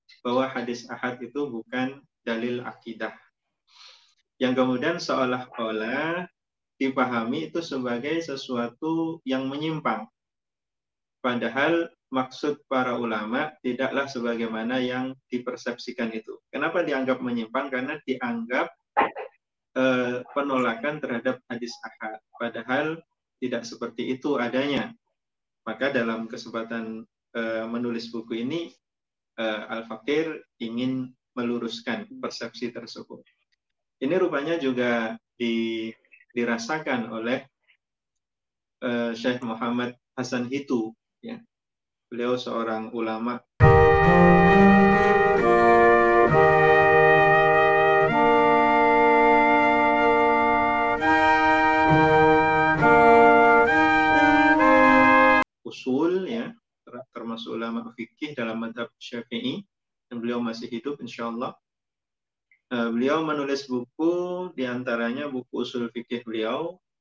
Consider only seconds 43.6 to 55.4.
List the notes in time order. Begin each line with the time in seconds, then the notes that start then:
43.60 D#3 G4 A#4 D#5
44.05 F3
44.48 G3
44.93 G#3
45.39 A#3 F4 D5
46.29 D#3 G4 D#5
48.07 A#3 D4 F5
50.98 D#4 G5
51.89 D#3
52.77 A#3 D4 F5
53.66 D#4 G5
54.13 D4
54.58 C4 C5 G#5